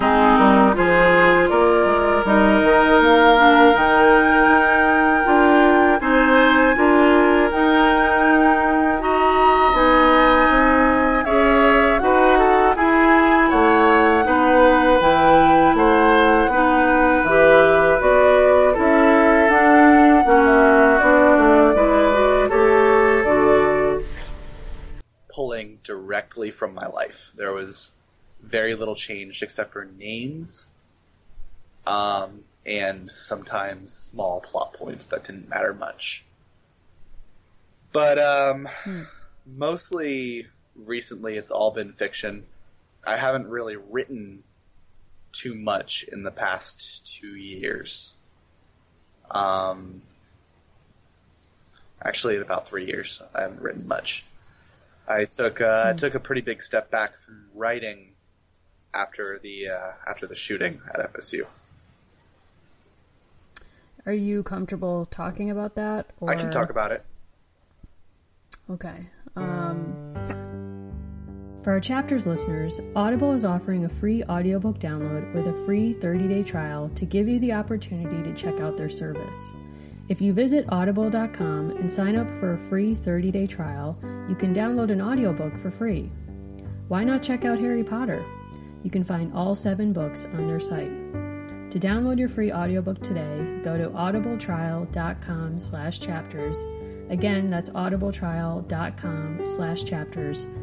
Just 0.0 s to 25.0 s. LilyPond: <<
  \new Staff \with { instrumentName = "flute" } { \time 4/4 \tempo 4 = 80 gis'8 ais'8 c''4 d''4 dis''4 | f''4 g''2. | gis''2 g''2 | ais''4 gis''2 e''4 |
fis''4 gis''4 fis''2 | g''4 fis''2 e''4 | d''4 e''4 fis''4~ fis''16 e''8. | d''2 cis''4 d''4 | }
  \new Staff \with { instrumentName = "oboe" } { \time 4/4 dis'4 gis'4 ais'2~ | ais'1 | c''4 ais'2. | dis''2. cis''4 |
b'8 a'8 gis'4 cis''4 b'4~ | b'4 c''4 b'2~ | b'4 a'2 fis'4~ | fis'4 b'4 a'2 | }
  \new Staff \with { instrumentName = "clarinet" } { \time 4/4 c'4 f'2 dis'4~ | dis'8 d'8 dis'2 f'4 | dis'4 f'4 dis'2 | fis'4 dis'2 gis'4 |
fis'4 e'2 dis'4 | e'2 dis'4 g'4 | fis'4 e'4 d'4 cis'4 | d'4 e'8 fis'8 g'4 fis'4 | }
  \new Staff \with { instrumentName = "bassoon" } { \time 4/4 gis8 g8 f4 ais8 gis8 g8 dis8 | ais4 dis4 dis'4 d'4 | c'4 d'4 dis'2~ | dis'4 b4 c'4 cis'4 |
dis'4 e'4 a4 b4 | e4 a4 b4 e4 | b4 cis'4 d'4 ais4 | b8 a8 gis4 a4 d4 | }
>>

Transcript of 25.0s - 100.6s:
pulling directly from my life. There was very little changed except for names, um, and sometimes small plot points that didn't matter much. But um, hmm. mostly recently, it's all been fiction. I haven't really written too much in the past two years. Um, actually, about three years, I haven't written much. I took uh, I hmm. took a pretty big step back from writing after the uh, after the shooting at FSU. Are you comfortable talking about that? Or... I can talk about it. Okay. Um, For our chapters listeners, Audible is offering a free audiobook download with a free 30-day trial to give you the opportunity to check out their service. If you visit audible.com and sign up for a free 30-day trial, you can download an audiobook for free. Why not check out Harry Potter? You can find all seven books on their site. To download your free audiobook today, go to audibletrial.com slash chapters. Again, that's audibletrial.com slash chapters